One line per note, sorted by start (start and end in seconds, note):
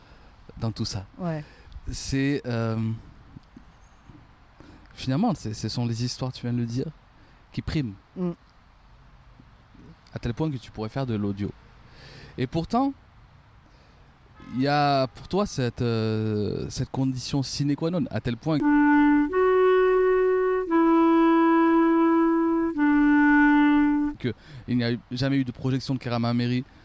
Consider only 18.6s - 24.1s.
18.60 19.29 D4
19.29 20.67 F#4
20.67 22.73 E4
22.73 24.11 D4